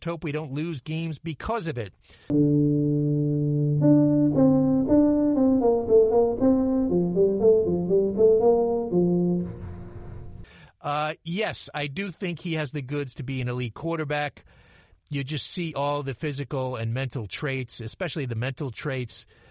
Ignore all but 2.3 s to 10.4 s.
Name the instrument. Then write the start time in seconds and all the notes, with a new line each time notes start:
tuba
2.30 D3
3.80 D4
4.35 C4
4.88 D4
5.35 C4
5.61 A#3
5.88 A3
6.10 A#3
6.40 C4
6.89 F3
7.14 G3
7.40 A3
7.65 F3
7.88 G3
8.16 A3
8.40 A#3
8.91 F3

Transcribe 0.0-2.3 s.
hope we don't lose games because of it.